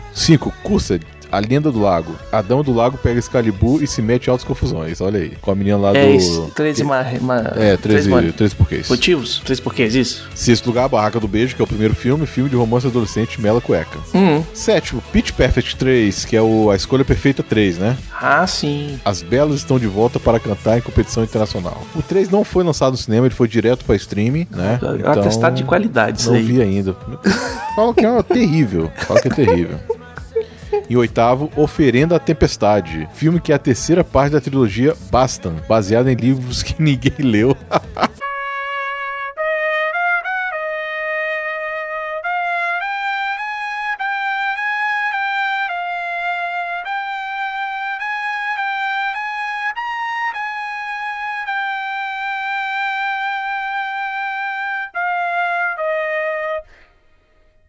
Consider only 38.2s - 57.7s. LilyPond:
\new Staff \with { instrumentName = "trumpet" } { \time 4/4 \tempo 4 = 104 cis''2 dis''4 f''8 fis''8 | dis''2. f''4 | g''4 gis''4 g''4 gis''4 | g''4 f''2 g''4~ |
g''4 gis''4 g''4 gis''4 | ais''4 gis''2 g''4~ | g''1~ | g''4 f''4. dis''4. | }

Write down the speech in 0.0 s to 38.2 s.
5. Cursed. A Lenda do Lago. A Dama do Lago pega Excalibur e se mete em altas confusões. Olha aí. Com a menina lá É do. isso. 13 ma... ma... É, 13 13, ma- 13 porquês. motivos? 13 porquês, isso? Sexto lugar, Barraca do Beijo, que é o primeiro filme, filme de romance adolescente Mela Cueca. Hum. Sétimo, Pitch Perfect 3, que é o A Escolha Perfeita 3, né? Ah, sim. As Belas estão de volta para cantar em competição internacional. O 3 não foi lançado no cinema, ele foi direto para streaming, né? É um atestado de qualidade Não vi ainda. Fala que é terrível. Fala que é terrível. Em oitavo, Oferenda à Tempestade. Filme que é a terceira parte da trilogia Bastan, baseado em livros que ninguém leu.